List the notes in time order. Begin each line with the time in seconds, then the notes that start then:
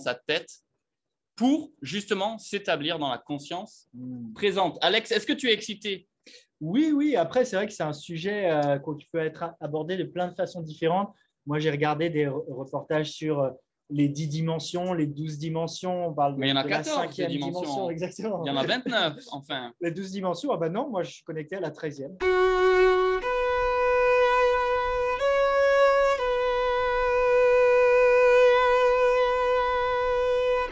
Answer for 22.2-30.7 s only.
22.21 F#4
23.21 B4
25.19 C#5
26.18 B4